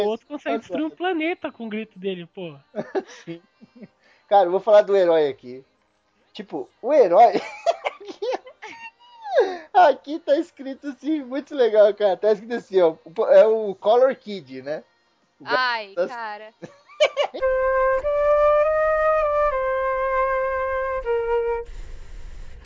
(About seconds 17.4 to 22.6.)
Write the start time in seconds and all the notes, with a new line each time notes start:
17.40 C5
18.03 D5
18.63 D#5
19.23 D5
19.50 C5
21.04 A#4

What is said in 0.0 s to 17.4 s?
outro consegue destruir um planeta com o grito dele, pô. Cara, eu vou falar do herói aqui. Tipo, o herói. aqui tá escrito assim, muito legal, cara. Tá escrito assim, ó. É o Color Kid, né? Ai, das- cara.